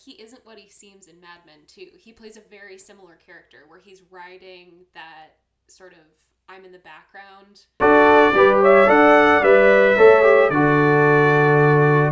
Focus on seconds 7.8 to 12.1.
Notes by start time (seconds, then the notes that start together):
7.80 D4 F#4 A4 D5
8.33 G3 G4 B4
8.61 C#5 E5
8.86 D4 A4 D5 F#5
9.42 G3 B4 E5
9.96 A3 A4 C#5
10.23 G4
10.50 D3 F#4 A4 D5